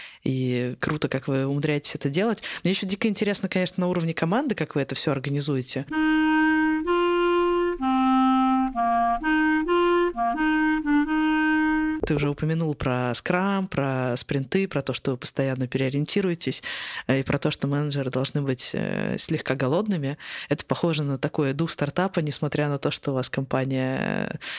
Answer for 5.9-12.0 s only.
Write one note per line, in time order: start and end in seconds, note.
5.90 6.84 D#4
6.84 7.77 F4
7.78 8.72 C4
8.72 9.19 A#3
9.20 9.64 D#4
9.64 10.11 F4
10.14 10.34 A#3
10.34 10.81 D#4
10.82 11.04 D4
11.04 11.98 D#4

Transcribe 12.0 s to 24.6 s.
Ты уже упомянул про скрам, про спринты, про то, что вы постоянно переориентируетесь, э, и про то, что менеджеры должны быть э, слегка голодными. Это похоже на такой дух стартапа, несмотря на то, что у вас компания э,